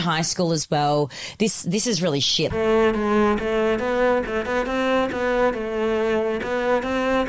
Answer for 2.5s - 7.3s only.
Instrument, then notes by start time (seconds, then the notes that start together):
cello
2.51 A3
2.94 G#3
3.39 A3
3.79 B3
4.26 A3
4.45 B3
4.66 C4
5.12 B3
5.53 A3
6.42 B3
6.83 C4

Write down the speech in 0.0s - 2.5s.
high school as well. This this is really shit.